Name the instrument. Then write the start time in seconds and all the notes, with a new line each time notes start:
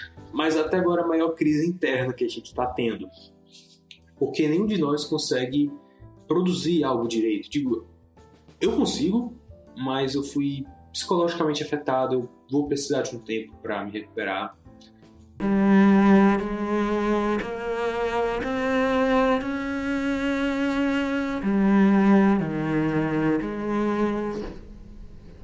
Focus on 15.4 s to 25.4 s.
cello
15.40 G3
16.39 G#3
17.41 A#3
18.43 C4
19.41 C#4
21.42 G3
22.39 D#3
23.41 G#3